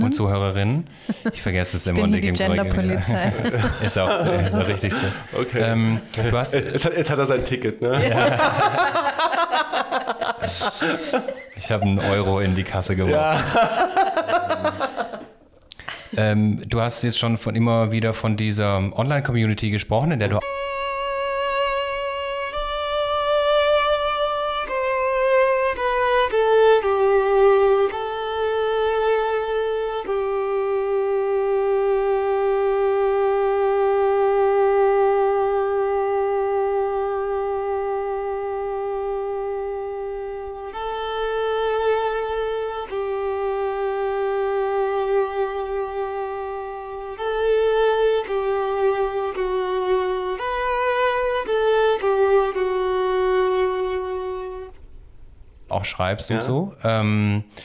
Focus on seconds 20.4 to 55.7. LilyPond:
\new Staff \with { instrumentName = "violin" } { \time 4/4 \tempo 4 = 56 cis''2 d''2 | c''4 b'8 a'8 g'4 a'4~ | a'4 g'2.~ | g'1~ |
g'2. a'4~ | a'4 g'2.~ | g'4 a'4 g'4 fis'4 | b'4 a'8 g'8 fis'2 | }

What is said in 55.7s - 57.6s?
auch schreibst Ja. und so. Ähm,